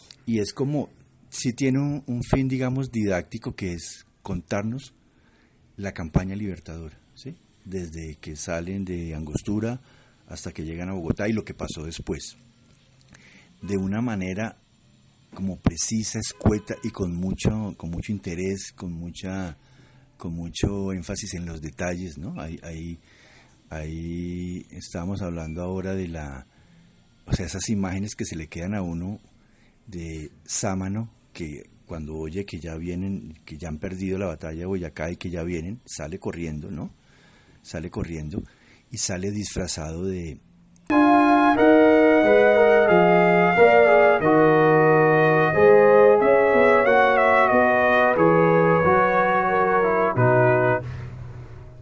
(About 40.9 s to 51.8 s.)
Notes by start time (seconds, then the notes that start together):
40.90 D4 F4 F5 G#5
41.56 D#4 A#4 D#5 F#5
42.23 G#3 B4
42.56 A#4
42.88 F3 G#4 F5
43.56 A#3 A#4 D5
43.87 G#4
44.19 D#3 F#4 A#4 D#5
45.52 G#3 G#4 C5
46.18 C#4 C#5 E5
46.53 B3
46.85 A#3 F#4 F#5
47.17 E5
47.48 B3 B4 D#5
48.16 E3 G#4 C#5
48.83 F#3 F#4
49.48 A#4
49.83 E4
50.14 B2 D#4 F#4 B4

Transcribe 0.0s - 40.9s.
y es como si tiene un, fin, digamos, didáctico, que es contarnos la campaña libertadora, ¿sí? desde que salen de Angostura hasta que llegan a Bogotá y lo que pasó después, de una manera como precisa, escueta y con mucho, con mucho interés, con mucha, con mucho énfasis en los detalles, ¿no? Ahí, ahí, ahí estábamos hablando ahora de la, o sea, esas imágenes que se le quedan a uno de Sámano, que cuando oye que ya vienen, que ya han perdido la batalla de Boyacá y que ya vienen, sale corriendo, ¿no? Sale corriendo y sale disfrazado de,